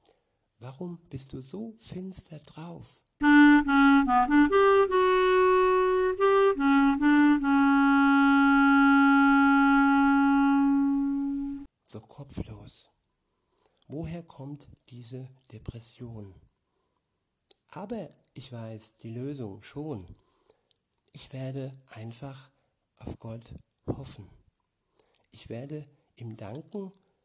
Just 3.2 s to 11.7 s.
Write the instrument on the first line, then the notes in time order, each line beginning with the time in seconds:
clarinet
3.21 D4
3.64 C#4
4.05 B3
4.27 D4
4.49 G4
4.87 F#4
6.17 G4
6.55 C#4
6.97 D4
7.39 C#4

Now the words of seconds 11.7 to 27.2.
so kopflos? Woher kommt diese Depression? Aber ich weiß die Lösung schon. Ich werde einfach auf Gott hoffen. Ich werde ihm danken,